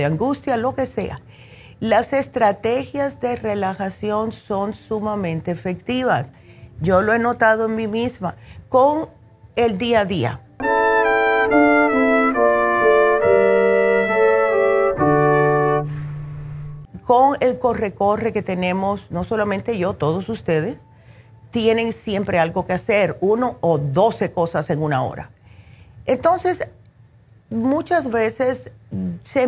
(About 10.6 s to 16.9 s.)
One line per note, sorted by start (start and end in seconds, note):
10.60 11.47 C#4
10.60 11.49 E4
10.60 12.35 A4
10.60 11.04 A5
11.04 11.47 G5
11.49 11.92 D4
11.49 11.88 F5
11.88 12.35 C4
11.88 12.34 E4
11.88 12.32 E5
12.33 12.78 A#3
12.33 13.20 F4
12.33 13.20 D5
12.33 14.09 D5
12.80 13.24 A3
13.20 14.06 G3
13.20 14.07 A#4
13.20 14.95 E5
14.06 14.93 A3
14.06 14.50 A4
14.06 14.98 C#5
14.50 14.94 G4
14.97 15.84 D3
14.97 15.85 F#4
14.97 15.85 A4
14.97 15.84 D5